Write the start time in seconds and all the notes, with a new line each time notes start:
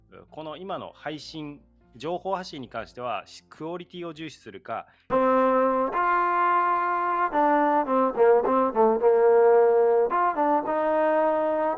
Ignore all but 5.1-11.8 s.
5.10 C4
5.93 F4
7.31 D4
7.86 C4
8.16 A#3
8.45 C4
8.73 A3
8.99 A#3
10.09 F4
10.35 D4
10.66 D#4